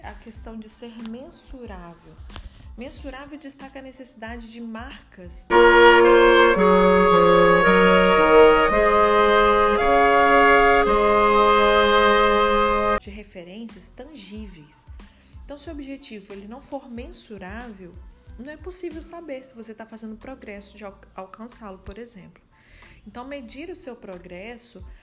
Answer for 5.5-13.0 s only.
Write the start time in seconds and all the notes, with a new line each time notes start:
5.50 A#3 F4 A#4 C#5
6.04 C5
6.55 F#3 G#4 C#5
7.10 F3
7.62 F#3 A#4 D#5
8.16 D#3
8.70 G#3 G#4 C5
9.77 C#3 C#5 F5
10.85 G#3 C5 D#5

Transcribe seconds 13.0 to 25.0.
de referências tangíveis então, se o objetivo ele não for mensurável, não é possível saber se você está fazendo progresso de alcançá-lo, por exemplo. Então, medir o seu progresso